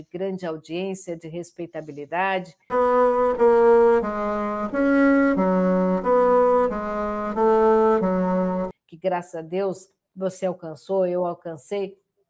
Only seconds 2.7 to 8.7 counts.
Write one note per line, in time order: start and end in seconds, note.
2.70 3.34 B3
3.38 4.02 A#3
4.02 4.68 G#3
4.72 5.35 C#4
5.35 6.02 F#3
6.02 6.69 B3
6.69 7.35 G#3
7.35 8.00 A3
8.00 8.67 F#3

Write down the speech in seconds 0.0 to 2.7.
grande audiência, de respeitabilidade,